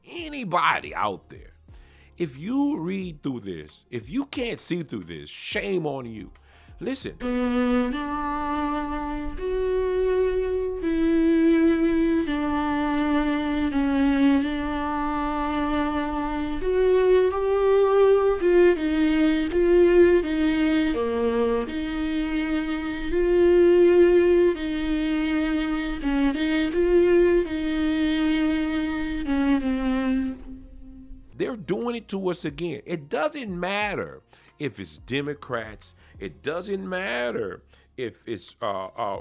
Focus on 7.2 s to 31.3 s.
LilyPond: \new Staff \with { instrumentName = "viola" } { \time 4/4 \tempo 4 = 83 b4 d'2 fis'4~ | fis'4 e'2 d'4~ | d'4 cis'4 d'2~ | d'4 fis'4 g'4. f'8 |
dis'4 f'4 dis'4 ais4 | dis'2 f'2 | dis'2 cis'8 dis'8 f'4 | dis'2~ dis'8 cis'8 c'4 | }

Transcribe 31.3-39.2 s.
they're doing it to us again. It doesn't matter if it's Democrats, it doesn't matter if it's uh, uh,